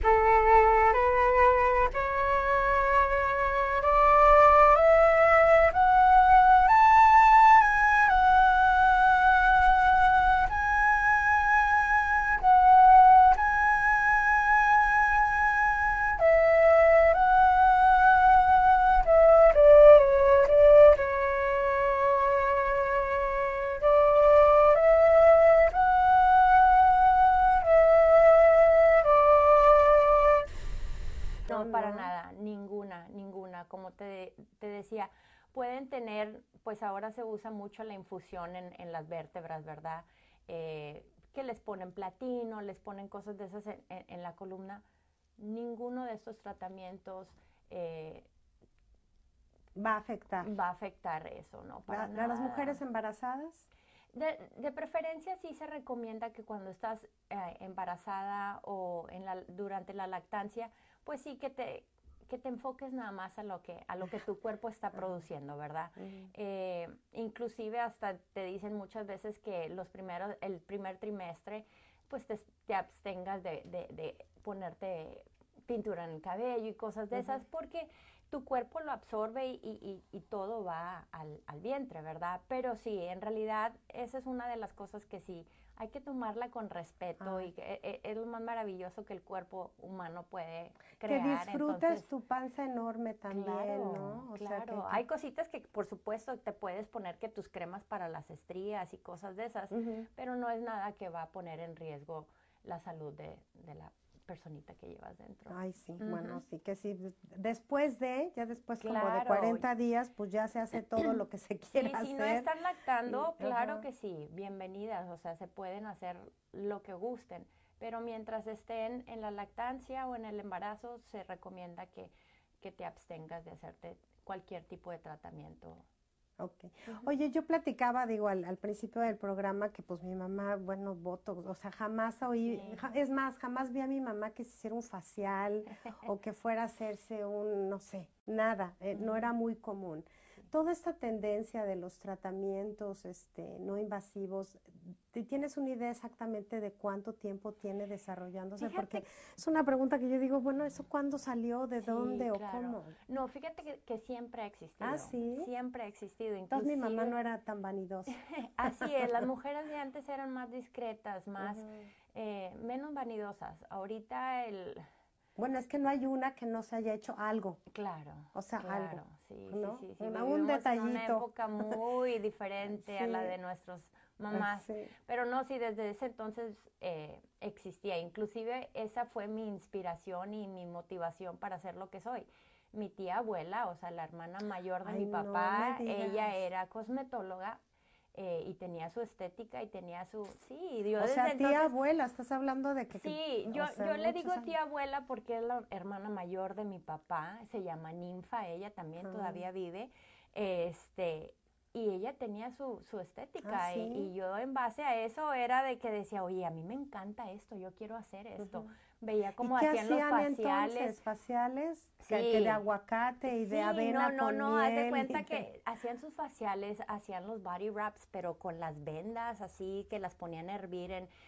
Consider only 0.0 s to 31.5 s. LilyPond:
\new Staff \with { instrumentName = "flute" } { \time 4/4 \tempo 4 = 63 a'4 b'4 cis''2 | d''4 e''4 fis''4 a''4 | gis''8 fis''2~ fis''8 gis''4~ | gis''4 fis''4 gis''2~ |
gis''4 e''4 fis''2 | e''8 d''8 cis''8 d''8 cis''2~ | cis''4 d''4 e''4 fis''4~ | fis''4 e''4. d''4. | }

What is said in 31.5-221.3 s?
no, para nada, ninguna, ninguna. Como te, te decía, pueden tener, pues ahora se usa mucho la infusión en, en las vértebras, ¿verdad? Que les ponen platino, les ponen cosas de esas en, la columna. Ninguno de estos tratamientos eh, va a afectar. Va a afectar eso, ¿no? Para las mujeres embarazadas? De, preferencia sí se recomienda que cuando estás eh, embarazada o en la, durante la lactancia, pues sí que te, que te enfoques nada más a lo que, a lo que tu cuerpo está produciendo, ¿verdad? Eh, inclusive hasta te dicen muchas veces que los primeros, el primer trimestre, pues te, abstengas de, de, ponerte pintura en el cabello y cosas de esas, porque tu cuerpo lo absorbe y, y, todo va al, al, vientre, ¿verdad? Pero sí, en realidad esa es una de las cosas que sí hay que tomarla con respeto y que, e, e, es, lo más maravilloso que el cuerpo humano puede crear. Que disfrutes tu panza enorme también, ¿no? claro, hay cositas que por supuesto te puedes poner que tus cremas para las estrías y cosas de esas, pero no es nada que va a poner en riesgo la salud de, de la personita que llevas dentro. Ay, sí, bueno, sí que sí. Después de, ya después como de 40 días, pues ya se hace todo lo que se quiere sí, hacer. Si no están lactando, claro que sí, bienvenidas, o sea, se pueden hacer lo que gusten, pero mientras estén en la lactancia o en el embarazo, se recomienda que, que te abstengas de hacerte cualquier tipo de tratamiento Ok. Oye, yo platicaba, digo, al, principio del programa que pues mi mamá, bueno, voto, o sea, jamás oí, es más, jamás vi a mi mamá que se hiciera un facial o que fuera a hacerse un, no sé, nada, eh, no era muy común toda esta tendencia de los tratamientos este, no invasivos, ¿tienes una idea exactamente de cuánto tiempo tiene desarrollándose? Porque es una pregunta que yo digo, bueno, ¿eso cuándo salió? ¿De dónde o cómo? No, fíjate que, siempre ha existido. Ah, sí. Siempre ha existido. Entonces mi mamá no era tan vanidosa. Así es, las mujeres de antes eran más discretas, más, eh, menos vanidosas. Ahorita el bueno, es que no hay una que no se haya hecho algo. Claro. O sea, algo. Sí, sí, sí, un detallito. En una época muy diferente a la de nuestros mamás. Pero no, sí, desde ese entonces eh, existía. Inclusive esa fue mi inspiración y mi motivación para ser lo que soy. Mi tía abuela, o sea, la hermana mayor de mi papá, ella era cosmetóloga, eh, y tenía su estética y tenía su sí o sea tía abuela estás hablando de que sí yo yo le digo tía abuela porque es la hermana mayor de mi papá se llama Ninfa ella también ah. todavía vive este y ella tenía su, su estética ah, y, yo en base a eso era de que decía oye a mí me encanta esto yo quiero hacer esto veía cómo hacían, los faciales. faciales sí. de aguacate y de avena no, no, no, haz de cuenta que hacían sus faciales, hacían los body wraps, pero con las vendas así que las ponían a hervir en,